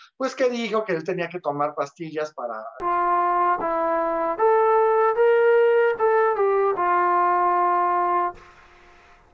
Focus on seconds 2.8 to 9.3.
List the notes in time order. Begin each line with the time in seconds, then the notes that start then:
2.80 F4
3.60 E4
4.38 A4
5.15 A#4
5.98 A4
6.35 G4
6.76 F4